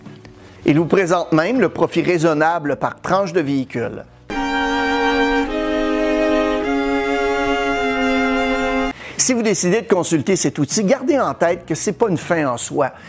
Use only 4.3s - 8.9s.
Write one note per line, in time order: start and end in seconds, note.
4.30 5.45 A#3
4.30 5.47 C#4
4.30 5.45 A#4
4.30 5.45 G5
5.45 6.61 C4
5.45 6.63 D#4
5.45 8.91 G#4
5.45 6.63 D#5
6.63 7.75 C#4
6.63 7.76 C#4
6.63 8.91 F5
7.75 8.91 C4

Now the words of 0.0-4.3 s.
Il vous présente même le profit raisonnable par tranche de véhicule.